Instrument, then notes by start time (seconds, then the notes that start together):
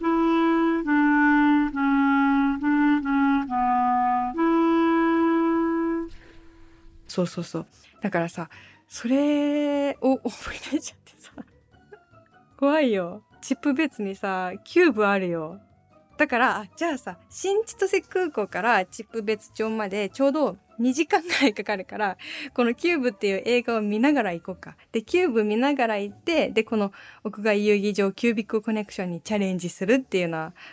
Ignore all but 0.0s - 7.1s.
clarinet
0.00 E4
0.83 D4
1.71 C#4
2.58 D4
3.00 C#4
3.47 B3
4.34 E4